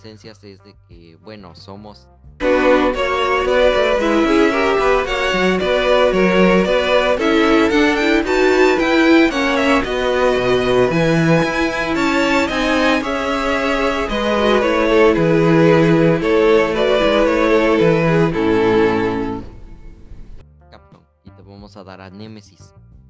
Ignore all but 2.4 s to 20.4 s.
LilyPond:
<<
  \new Staff \with { instrumentName = "violin" } { \time 4/4 \tempo 4 = 113 b'4 cis''4 d''4 e''4~ | e''4 fis''4 d''4 cis''4 | d''4 e''4 fis''8 g''8 a''4 | g''4 fis''8 e''8 dis''2 |
gis''2 a''4 gis''4 | e''2 dis''4 cis''4 | b'2 cis''4 d''4 | cis''4 b'4 a'2 | }
  \new Staff \with { instrumentName = "violin" } { \time 4/4 fis'4 cis''4 b'4. gis'8 | ais'8 b'8 cis''4 b'4 ais'4 | b'4 a'2 b'4~ | b'4 cis''4 b'2~ |
b'2 cis''4 dis''4 | cis''2 b'4. a'8 | gis'2 a'4 b'4~ | b'8 a'4 gis'8 e'2 | }
  \new Staff \with { instrumentName = "viola" } { \time 4/4 d'4 fis'2 e'4 | g'4 fis'2.~ | fis'4 e'4 d'8 e'8 fis'4 | e'4 cis'4 fis'2 |
e'2. dis'4 | gis'2~ gis'8 fis'8 e'4~ | e'2. fis'8 e'8~ | e'2 cis'2 | }
  \new Staff \with { instrumentName = "cello" } { \time 4/4 b4 ais4 b8 a8 gis8 cis'8~ | cis'8 b8 ais8 fis8 b4 fis4 | b4 cis'4 d'4 dis'4 | e'4 ais4 b4 b,4 |
e4 e'4 cis'4 c'4 | cis'2 gis4 a4 | e2 a4. gis8 | a4 e4 a,2 | }
>>